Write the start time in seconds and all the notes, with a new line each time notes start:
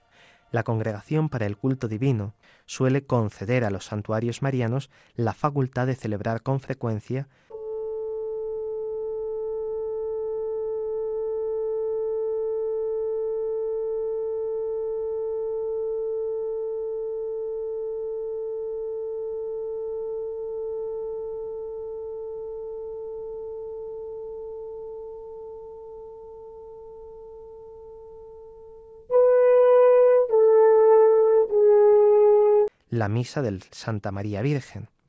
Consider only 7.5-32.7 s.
7.50 A4
29.09 B4
30.29 A4
31.49 G#4